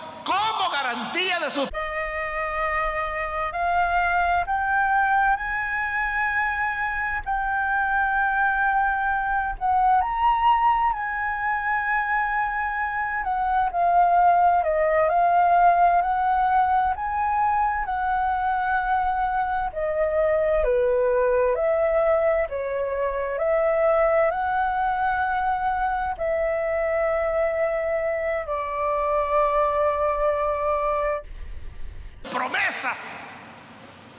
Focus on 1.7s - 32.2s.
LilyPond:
\new Staff \with { instrumentName = "flute" } { \time 4/4 \tempo 4 = 65 dis''2 f''4 g''4 | gis''2 g''2~ | g''8 fis''8 ais''4 gis''2~ | gis''8 fis''8 f''4 dis''8 f''4 fis''8~ |
fis''8 gis''4 fis''2 dis''8~ | dis''8 b'4 e''4 cis''4 e''8~ | e''8 fis''2 e''4.~ | e''4 d''2. | }